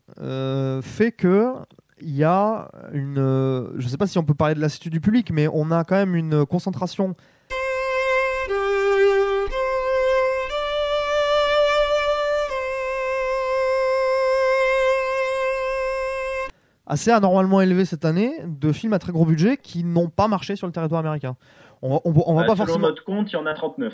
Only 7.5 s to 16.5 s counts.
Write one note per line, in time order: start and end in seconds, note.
7.50 8.47 C5
8.47 9.47 G4
9.50 10.49 C5
10.49 12.49 D5
12.49 16.49 C5